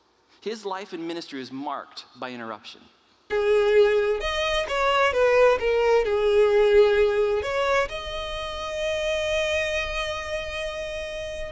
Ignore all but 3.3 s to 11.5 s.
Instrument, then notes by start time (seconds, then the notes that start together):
violin
3.30 G#4
4.20 D#5
4.68 C#5
5.12 B4
5.59 A#4
6.05 G#4
7.42 C#5
7.89 D#5